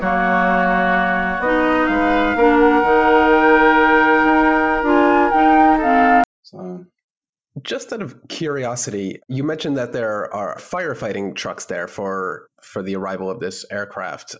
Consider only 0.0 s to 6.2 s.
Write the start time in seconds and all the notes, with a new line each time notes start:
0.00 F#3 A#3 F#4 C#5
1.39 B3 D#4 D#5
1.87 G#3 B4 F5
2.35 A#3 D4 A#4
2.58 F#5
2.82 D#3 D#4
3.30 G5
4.24 D#4
4.82 D4 F4 G#5
5.30 D#4 G5
5.77 C4 A4 F5